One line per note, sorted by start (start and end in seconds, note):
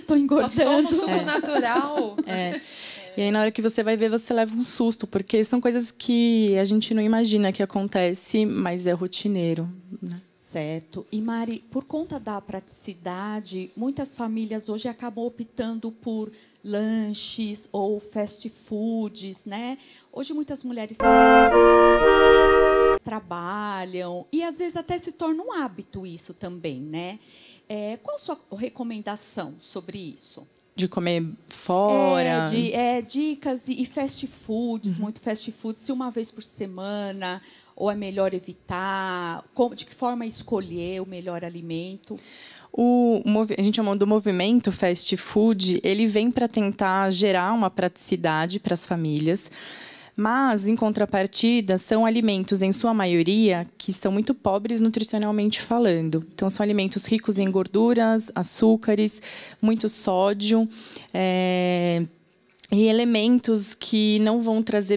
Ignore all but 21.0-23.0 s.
21.00 21.50 A3
21.00 21.49 C4
21.00 21.49 C5
21.00 21.51 F5
21.49 21.99 A#3
21.49 21.99 F4
21.49 22.97 A#4
21.49 21.97 D5
21.97 22.98 D#3
21.97 22.98 G4
21.97 22.95 D#5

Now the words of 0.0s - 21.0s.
estou engordando? Só tomo suco é. natural. É. E aí, na hora que você vai ver, você leva um susto, porque são coisas que a gente não imagina que acontece, mas é rotineiro. Né? Certo. E Mari, por conta da praticidade, muitas famílias hoje acabam optando por lanches ou fast foods, né? Hoje muitas mulheres